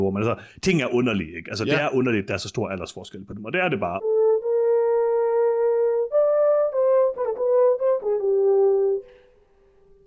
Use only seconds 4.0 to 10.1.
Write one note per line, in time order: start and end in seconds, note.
4.00 4.41 A4
4.41 6.10 A#4
6.11 6.72 D5
6.72 7.14 C5
7.16 7.25 B4
7.25 7.36 A4
7.36 7.78 B4
7.79 8.00 C5
8.02 8.19 G#4
8.19 9.03 G4